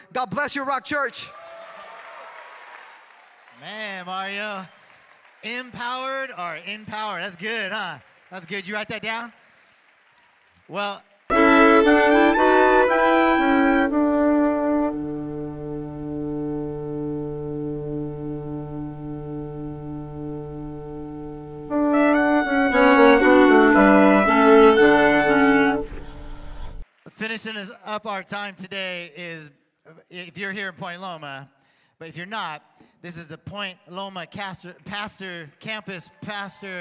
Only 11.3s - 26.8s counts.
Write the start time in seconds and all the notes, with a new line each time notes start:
11.30 C#4 E4 A4 E5
11.83 D4 F#5
12.10 E4 G5
12.33 D#4 F#4 B4 A5
12.87 E4 G5
13.38 C#4 A4
13.89 D4 F#5
14.92 D3
21.68 D4
21.92 E5
22.14 F#5
22.44 C#4
22.70 B3 C#4 C#5
22.95 A#3
23.19 B3 D4 F#4
23.47 A3
23.73 G3 B4 E5
24.25 A3 C#4 A4
24.75 D3 D4 F#5
25.26 C#4